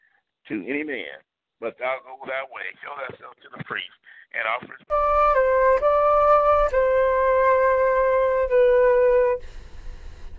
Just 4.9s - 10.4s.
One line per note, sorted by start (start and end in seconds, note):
4.90 5.34 D5
5.34 5.79 C5
5.80 6.70 D5
6.71 8.49 C5
8.49 9.38 B4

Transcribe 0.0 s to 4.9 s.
to any man, but thou go thy way, show thyself to the priest, and offer